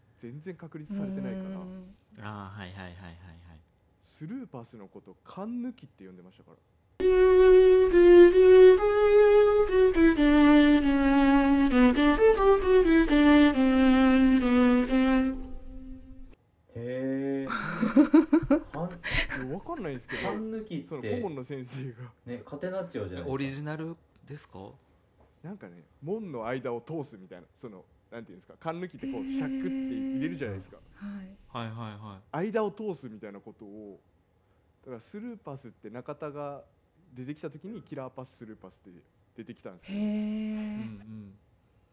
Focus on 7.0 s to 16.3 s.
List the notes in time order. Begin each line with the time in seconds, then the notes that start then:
7.00 F#4
7.91 F4
8.32 F#4
8.78 G#4
9.68 F#4
9.95 E4
10.16 D4
10.82 C#4
11.71 B3
11.96 D4
12.18 A4
12.36 G4
12.62 F#4
12.84 E4
13.09 D4
13.54 C4
14.41 B3
14.88 C4